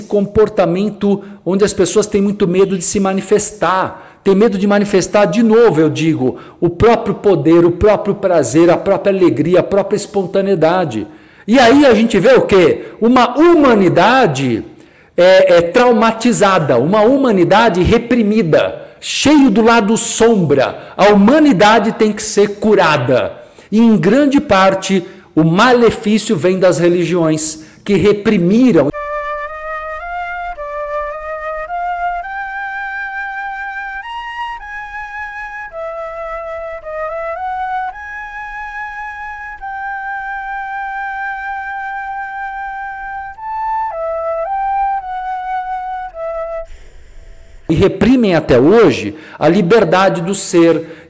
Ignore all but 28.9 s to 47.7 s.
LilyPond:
\new Staff \with { instrumentName = "flute" } { \time 4/4 \tempo 4 = 108 d''4 dis''4 f''4 d''4 | dis''4 f''4 g''2~ | g''4~ g''16 ais''4 gis''4.~ gis''16~ | gis''16 e''2 dis''8 e''8 fis''8.~ |
fis''16 gis''2. g''8.~ | g''1~ | g''2 a''4 e''4 | g''4 fis''2 e''4 | }